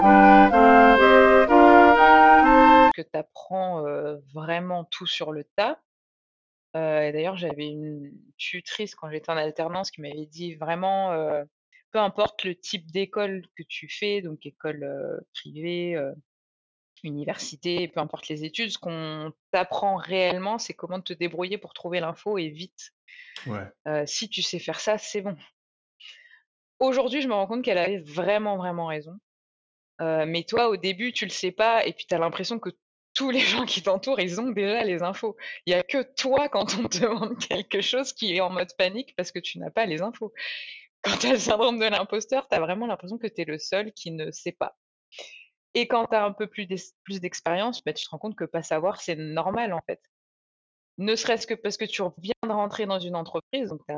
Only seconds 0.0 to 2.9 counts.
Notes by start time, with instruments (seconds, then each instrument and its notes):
0.00 bassoon G3, clarinet D4, oboe B4, flute G5
0.49 bassoon A3, clarinet C4, oboe C5, flute F5
0.97 bassoon C4, clarinet G4, flute D#5
1.47 bassoon D4, clarinet F4, oboe A#4, flute F5
1.92 clarinet D#4, bassoon D#4, flute G5
2.41 bassoon C4, oboe C5, flute A5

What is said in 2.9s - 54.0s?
que tu apprends euh, vraiment tout sur le tas. Euh, d'ailleurs, j'avais une tutrice quand j'étais en alternance qui m'avait dit vraiment, euh, peu importe le type d'école que tu fais, donc école privée, université, peu importe les études, ce qu'on t'apprend réellement, c'est comment te débrouiller pour trouver l'info et vite. Ouais. si tu sais faire ça, c'est bon. Aujourd'hui, je me rends compte qu'elle avait vraiment, vraiment raison. Euh, mais toi, au début, tu le sais pas, et puis tu as l'impression que tous les gens qui t'entourent, ils ont déjà les infos. Il y a que toi, quand on te demande quelque chose, qui est en mode panique parce que tu n'as pas les infos. Quand tu as le syndrome de l'imposteur, tu as vraiment l'impression que tu es le seul qui ne sait pas. Et quand tu as un peu plus d'expérience, bah, tu te rends compte que pas savoir, c'est normal en fait. Ne serait-ce que parce que tu viens de rentrer dans une entreprise, donc tu as